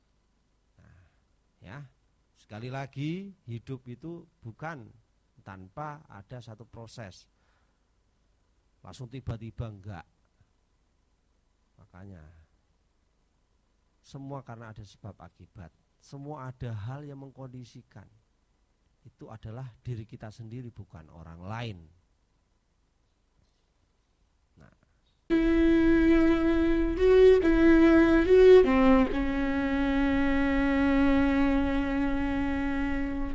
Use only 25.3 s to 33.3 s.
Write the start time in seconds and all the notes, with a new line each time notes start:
25.30 E4
26.97 F#4
27.42 E4
28.26 F#4
28.64 C4
29.12 C#4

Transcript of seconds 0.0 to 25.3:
Nah, ya. Sekali lagi, hidup itu bukan tanpa ada satu proses. Langsung tiba-tiba enggak. Makanya semua karena ada sebab akibat. Semua ada hal yang mengkondisikan itu adalah diri kita sendiri bukan orang lain. Nah,